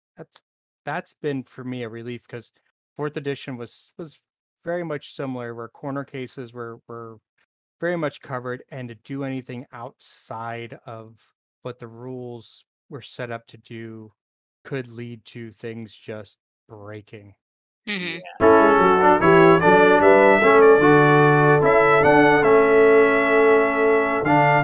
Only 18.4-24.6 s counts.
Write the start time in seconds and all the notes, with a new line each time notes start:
18.40 A3 C#4 E4 A4
18.59 G#3
18.77 F#3 F#4
19.01 D4
19.20 E3 E4 G4 C#5
19.60 F#3 D4 A4 D5
20.01 G3 B4 E5
20.39 A3 C#4 A4
20.61 D5
20.78 D3 F#4
21.61 C#4 E4 E5
22.01 D4 F#5
22.42 A3 C#4 E5
24.23 D3 D4 F5